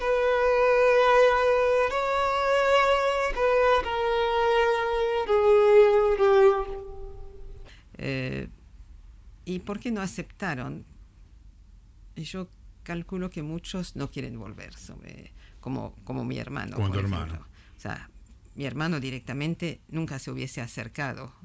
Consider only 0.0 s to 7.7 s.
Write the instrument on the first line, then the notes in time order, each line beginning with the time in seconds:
violin
0.00 B4
1.90 C#5
3.35 B4
3.84 A#4
5.26 G#4
6.17 G4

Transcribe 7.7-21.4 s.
eh, ¿Y por qué no aceptaron? Y yo calculo que muchos no quieren volver, sobre, como, como mi hermano. Como tu hermano. O sea, mi hermano directamente nunca se hubiese acercado